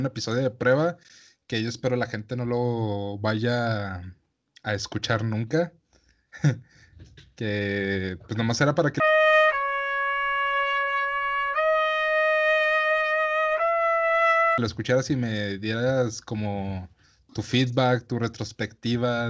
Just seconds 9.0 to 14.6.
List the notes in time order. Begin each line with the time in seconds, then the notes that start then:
9.00 D#5
9.51 C#5
11.54 D#5
13.58 E5